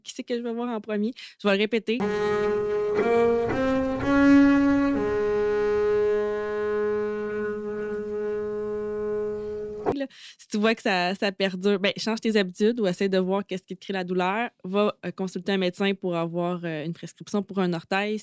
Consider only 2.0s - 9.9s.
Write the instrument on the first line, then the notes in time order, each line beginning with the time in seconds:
double bass
2.00 G#3
3.01 A#3
3.51 C4
4.02 C#4
4.95 G#3